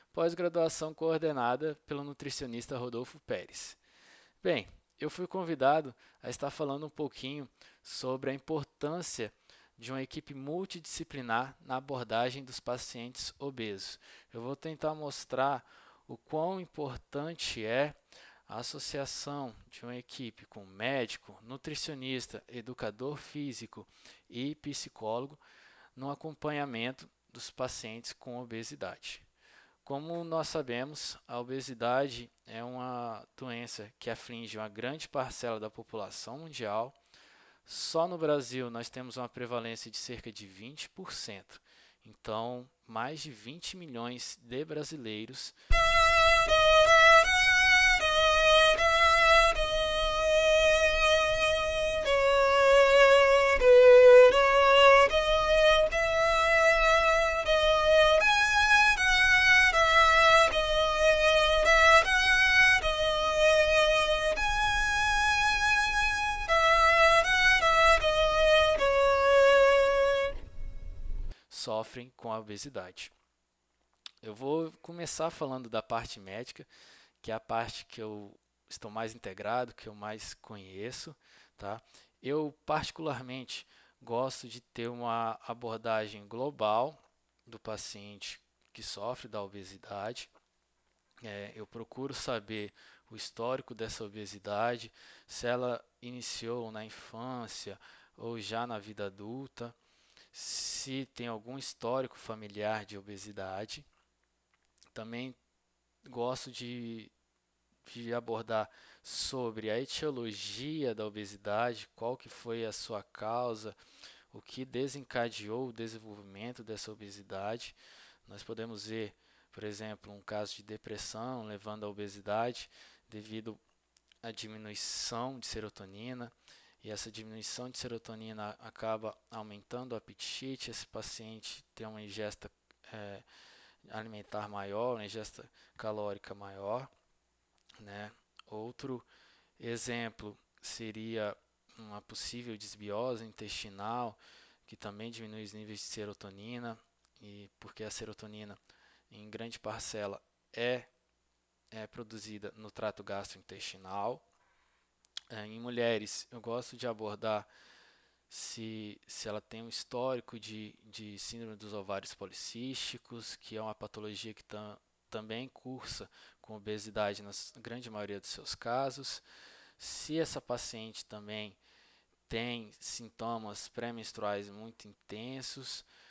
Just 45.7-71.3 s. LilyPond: \new Staff \with { instrumentName = "violin" } { \time 4/4 \tempo 4 = 78 e''4 dis''8 e''8 fis''4 dis''4 | e''4 dis''2.~ | dis''16 cis''2 b'4 cis''8.~ | cis''16 dis''4 e''2 dis''8.~ |
dis''16 gis''4 fis''4 e''4 dis''8.~ | dis''8. e''8 fis''4 dis''4.~ dis''16~ | dis''16 gis''2~ gis''8. e''4 | fis''8 e''8 dis''4 cis''2 | }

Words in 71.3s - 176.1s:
sofrem com a obesidade. Eu vou começar falando da parte médica, que é a parte que eu estou mais integrado, que eu mais conheço, tá? Eu particularmente gosto de ter uma abordagem global do paciente que sofre da obesidade. É, eu procuro saber o histórico dessa obesidade, se ela iniciou na infância ou já na vida adulta, se tem algum histórico familiar de obesidade. Também gosto de, de abordar sobre a etiologia da obesidade, qual que foi a sua causa, o que desencadeou o desenvolvimento dessa obesidade. Nós podemos ver, por exemplo, um caso de depressão levando à obesidade, devido à diminuição de serotonina, e essa diminuição de serotonina acaba aumentando o apetite, esse paciente tem uma ingesta é, alimentar maior, uma ingesta calórica maior. Né? Outro exemplo seria uma possível desbiose intestinal, que também diminui os níveis de serotonina, e porque a serotonina, em grande parcela, é é produzida no trato gastrointestinal. É, em mulheres, eu gosto de abordar se, se ela tem um histórico de, de síndrome dos ovários policísticos, que é uma patologia que tam, também cursa com obesidade na grande maioria dos seus casos. Se essa paciente também tem sintomas pré-menstruais muito intensos,